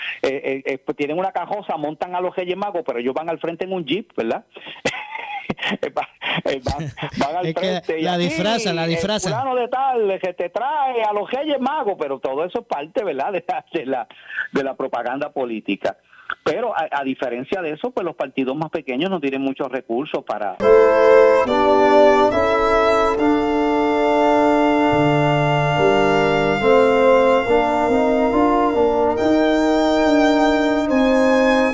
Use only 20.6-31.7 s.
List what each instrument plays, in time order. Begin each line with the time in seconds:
20.60 tuba A3, trombone E4, horn A4, violin C5
21.44 tuba B3, trombone D4, horn G4, violin D5
22.31 tuba C#4, trombone E4, horn A4, violin E5
23.17 tuba D4, trombone D4, violin F5
24.91 tuba D3
25.75 tuba G3, horn A#4
26.60 tuba A3, trombone C4, horn C5
27.45 tuba A#3, trombone D4, horn A#4
27.88 tuba C4, trombone D#4
28.32 tuba D4, trombone F4
28.74 tuba A#3, trombone D4
29.16 trombone D#4, tuba D#4, violin G5
30.04 tuba D4
30.86 tuba C4, horn C5, violin G#5